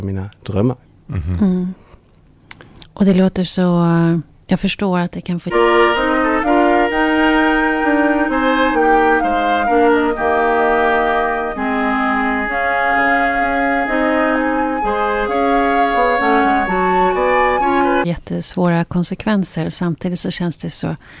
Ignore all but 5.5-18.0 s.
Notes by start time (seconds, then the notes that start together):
5.50 A#3 F4 A#4 D5
5.94 C4 D#4 D#5
6.23 A4
6.42 D4 F4 A#4 F5
6.90 D#4 G5
7.83 D4
8.29 C4 C5 G#5
8.73 A#3 G5
8.80 G4
9.20 G#3 C5 F5
9.66 A#3 D4 A#4
9.93 D#5
10.16 D#3 A#3 G4
11.55 G#3 C4 G#4
12.46 C#4 F5
12.96 C#3
13.40 C#4
13.87 C4 D#4 D#5
14.34 G#5
14.81 G#3 G#4 C5
15.27 C#4 C#5 F5
15.94 B3
16.18 A3 C#4 F#5
16.44 G#3
16.66 F#3 F#4 A5
17.12 B3 D5 G#5
17.59 C#4 F4 C#5
17.83 B4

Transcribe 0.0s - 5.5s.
mina drömmar. Mhm. Mm. Och det låter så... Jag förstår att det kan få